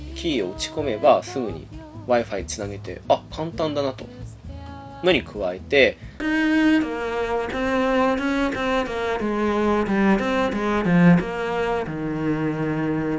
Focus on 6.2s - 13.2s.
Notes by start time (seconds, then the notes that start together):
6.20 D#4
6.82 A#3
7.52 C4
8.18 C#4
8.55 C4
8.86 A#3
9.20 G#3
9.87 G3
10.19 C4
10.52 G#3
10.85 F3
11.19 A#3
11.86 D#3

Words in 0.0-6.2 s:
キーを打ち込めばすぐに Wi-Fi つなげて、あ、簡単だなと。のに加えて、